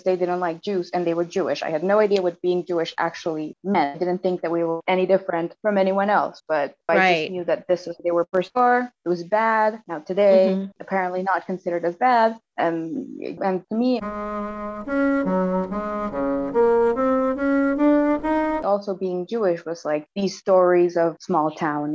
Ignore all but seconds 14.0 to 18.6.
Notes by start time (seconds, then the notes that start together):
14.00 G#3
14.86 C#4
15.24 F#3
15.71 G#3
16.11 C#3
16.53 A#3
16.94 C4
17.35 C#4
17.76 D4
18.22 D#4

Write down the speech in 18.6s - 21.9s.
also being jewish was like these stories of small town